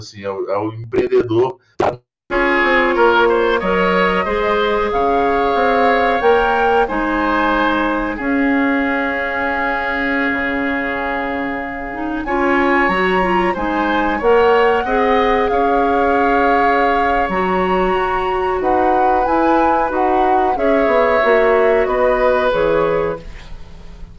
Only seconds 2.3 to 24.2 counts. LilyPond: <<
  \new Staff \with { instrumentName = "flute" } { \time 4/4 \tempo 4 = 92 cis''2 dis''2 | f''2 g''4 gis''4~ | gis''4 f''2.~ | f''2.~ f''16 gis''8.~ |
gis''16 ais''4 gis''4 fis''4.~ fis''16~ | fis''16 f''2~ f''8. ais''4~ | ais''4 fis''4 gis''4 fis''4 | e''2 dis''4 cis''4 | }
  \new Staff \with { instrumentName = "oboe" } { \time 4/4 gis'4 ais'8 c''8 cis''4 c''4 | cis''2. c''4~ | c''4 gis'2.~ | gis'2.~ gis'16 cis''8.~ |
cis''4~ cis''16 c''4 cis''4 dis''8.~ | dis''16 cis''2.~ cis''8.~ | cis''4 b'2. | cis''2 b'2 | }
  \new Staff \with { instrumentName = "clarinet" } { \time 4/4 f'2 ais'4 gis'4~ | gis'2 ais'4 dis'4~ | dis'4 cis'2.~ | cis'2~ cis'8. dis'8 f'8.~ |
f'16 fis'8 f'8 dis'4 ais'4 gis'8.~ | gis'2. fis'4~ | fis'2 e'4 fis'4 | gis'4 fis'2 gis'4 | }
  \new Staff \with { instrumentName = "bassoon" } { \time 4/4 cis'8 c'8 ais4 fis4 gis4 | cis4 c'4 ais4 gis4~ | gis4 cis'2.~ | cis'16 cis2. cis'8.~ |
cis'16 fis4 gis4 ais4 c'8.~ | c'16 cis'2~ cis'8. fis4 | fis'4 dis'4 e'4 dis'4 | cis'8 b8 ais4 b4 e4 | }
>>